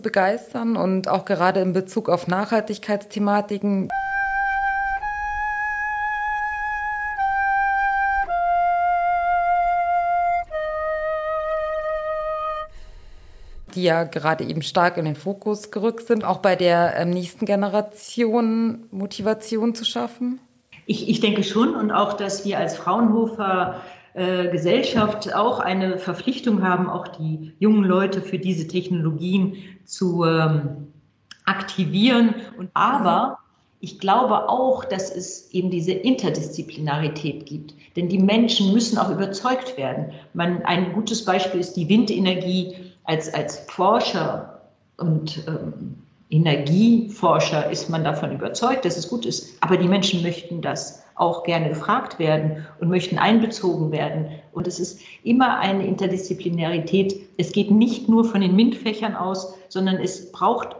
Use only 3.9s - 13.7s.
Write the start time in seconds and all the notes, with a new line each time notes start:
3.90 G5
5.00 G#5
7.17 G5
8.26 F5
10.50 D#5